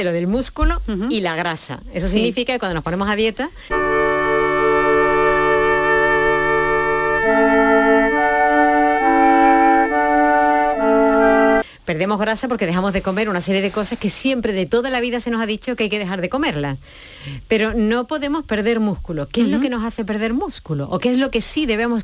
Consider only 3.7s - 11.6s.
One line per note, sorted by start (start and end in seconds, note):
3.70 7.22 D3
3.70 7.21 F#4
3.70 11.17 A4
3.70 7.21 D5
7.22 8.09 A3
7.22 8.10 C#4
7.22 8.10 E5
8.09 8.97 D4
8.09 8.99 D4
8.09 8.98 F#5
8.98 9.88 C#4
8.98 9.88 E4
8.98 9.87 G5
9.88 10.76 D4
9.88 10.75 D4
9.88 10.74 F#5
10.74 11.62 A3
10.74 11.62 C#4
10.74 11.62 E5
11.19 11.62 G4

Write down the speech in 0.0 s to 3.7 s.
lo del músculo y la grasa. Eso Sí. significa que cuando nos ponemos a dieta,